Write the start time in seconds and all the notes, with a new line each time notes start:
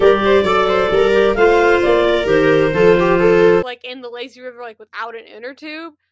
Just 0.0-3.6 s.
0.00 G3 G4 A#4 D5
0.25 C5
0.43 F#3 A4 D5
0.68 C5
0.90 G3 A#4
1.12 G4
1.34 A3 F4 C5 F5
1.82 A#3 D5
2.07 A#4
2.24 D#3 G4 C5
2.72 F3 F4 A4
2.99 G4
3.19 A4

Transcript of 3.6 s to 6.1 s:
like in the lazy river like without an inner tube.